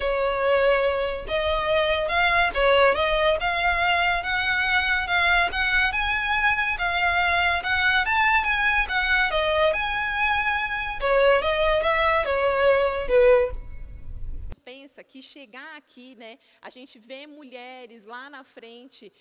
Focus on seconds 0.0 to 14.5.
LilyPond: \new Staff \with { instrumentName = "violin" } { \time 4/4 \tempo 4 = 142 cis''2. dis''4~ | dis''4 f''4 cis''4 dis''4 | f''2 fis''2 | f''4 fis''4 gis''2 |
f''2 fis''4 a''4 | gis''4 fis''4 dis''4 gis''4~ | gis''2 cis''4 dis''4 | e''4 cis''2 b'4 | }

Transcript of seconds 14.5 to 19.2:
pensa que chegar aqui, né, a gente vê mulheres lá na frente.